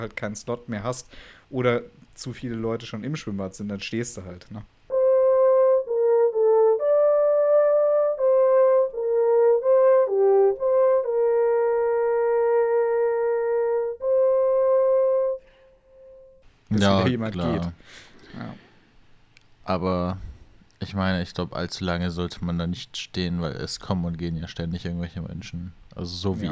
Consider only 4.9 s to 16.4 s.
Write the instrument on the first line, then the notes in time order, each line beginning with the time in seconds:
horn
4.90 C5
5.86 A#4
6.32 A4
6.79 D5
8.18 C5
8.93 A#4
9.62 C5
10.07 G4
10.58 C5
11.04 A#4
14.00 C5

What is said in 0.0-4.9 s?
halt keinen Slot mehr hast oder zu viele Leute schon im Schwimmbad sind, dann stehst du halt, ne?